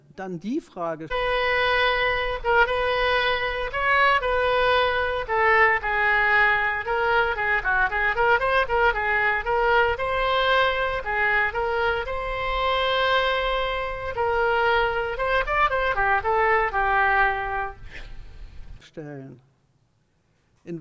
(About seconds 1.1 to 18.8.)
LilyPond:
\new Staff \with { instrumentName = "oboe" } { \time 4/4 \tempo 4 = 115 b'2~ b'8 ais'8 b'4~ | b'4 cis''4 b'2 | a'4 gis'2 ais'4 | gis'8 fis'8 gis'8 ais'8 c''8 ais'8 gis'4 |
ais'4 c''2 gis'4 | ais'4 c''2.~ | c''4 ais'2 c''8 d''8 | c''8 g'8 a'4 g'2 | }